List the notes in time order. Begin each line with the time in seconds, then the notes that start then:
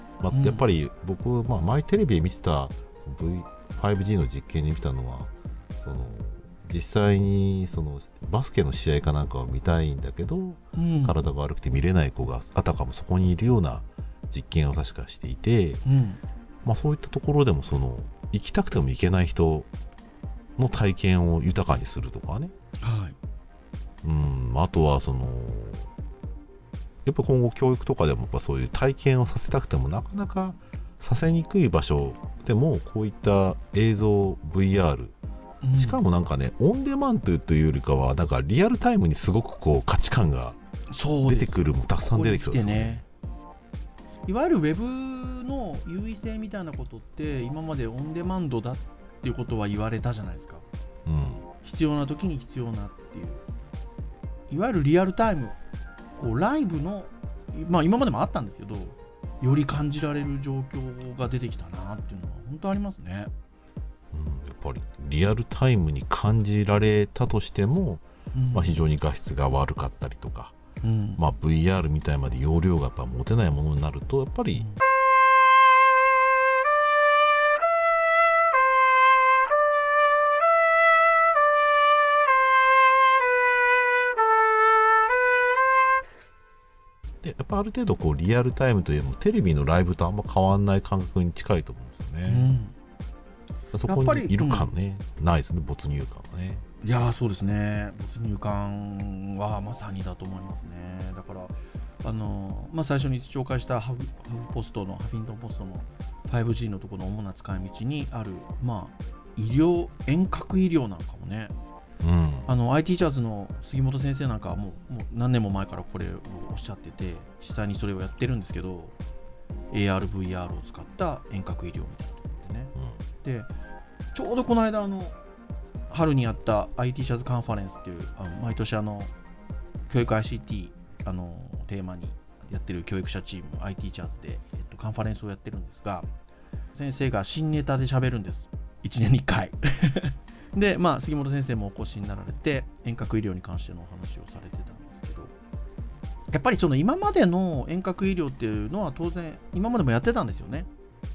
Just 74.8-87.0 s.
74.80 C5
76.64 D5
77.60 E5
78.52 C5
79.50 D5
80.40 E5
81.34 D5
82.27 C5
83.20 B4
84.17 A4
85.09 B4
85.55 C5